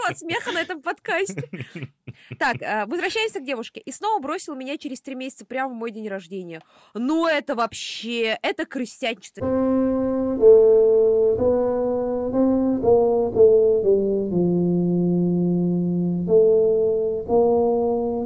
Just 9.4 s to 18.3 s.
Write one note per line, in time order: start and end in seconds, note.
9.40 10.38 C4
10.38 11.37 A3
11.38 12.32 B3
12.32 12.81 C4
12.82 13.32 A#3
13.34 13.83 A3
13.83 14.31 G3
14.31 16.27 F3
16.27 17.25 A3
17.28 18.25 A#3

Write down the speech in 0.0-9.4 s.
от смеха на этом подкасте. Так, э, возвращаемся к девушке. И снова бросил меня через три месяца прямо в мой день рождения. Ну, это вообще, это крестьянчество.